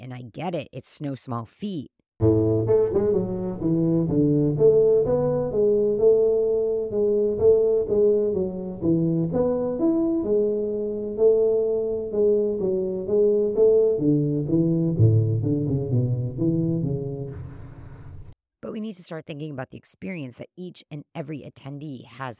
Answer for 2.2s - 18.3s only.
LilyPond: \new Staff \with { instrumentName = "tuba" } { \time 4/4 \tempo 4 = 127 a,4 a8 gis8 fis4 e4 | d4 a4 b4 gis4 | a2 gis4 a4 | gis4 fis4 e4 b4 |
e'4 gis2 a4~ | a4 gis4 fis4 gis4 | a4 d4 e4 a,4 | d8 cis8 b,4 e4 cis4 | }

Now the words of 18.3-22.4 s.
But we need to start thinking about the experience that each and every attendee has